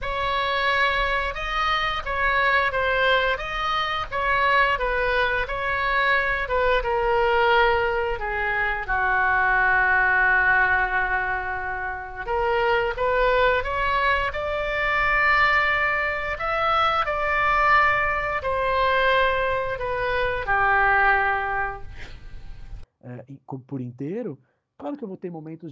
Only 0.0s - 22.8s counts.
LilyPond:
\new Staff \with { instrumentName = "oboe" } { \time 4/4 \tempo 4 = 88 cis''2 dis''4 cis''4 | c''4 dis''4 cis''4 b'4 | cis''4. b'8 ais'2 | gis'4 fis'2.~ |
fis'2 ais'4 b'4 | cis''4 d''2. | e''4 d''2 c''4~ | c''4 b'4 g'2 | }